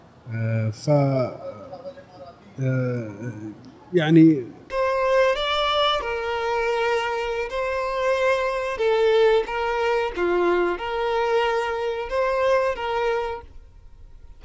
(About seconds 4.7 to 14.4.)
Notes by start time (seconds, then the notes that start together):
4.70 C5
5.35 D5
6.01 A#4
7.49 C5
8.77 A4
9.46 A#4
10.16 F4
10.78 A#4
12.09 C5
12.75 A#4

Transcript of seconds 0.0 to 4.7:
آه، ف آه، يعني